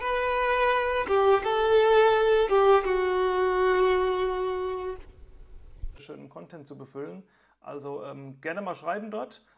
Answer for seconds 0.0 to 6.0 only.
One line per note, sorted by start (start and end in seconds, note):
0.00 1.06 B4
1.07 1.43 G4
1.43 2.49 A4
2.49 2.84 G4
2.84 4.96 F#4